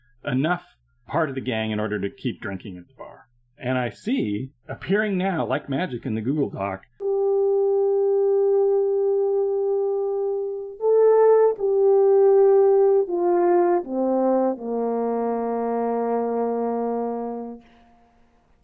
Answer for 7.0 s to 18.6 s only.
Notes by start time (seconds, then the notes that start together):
7.00 G4
10.79 A4
11.58 G4
13.07 F4
13.84 C4
14.57 A#3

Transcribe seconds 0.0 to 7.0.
enough part of the gang in order to keep drinking at the bar. And I see appearing now, like magic in the Google Doc,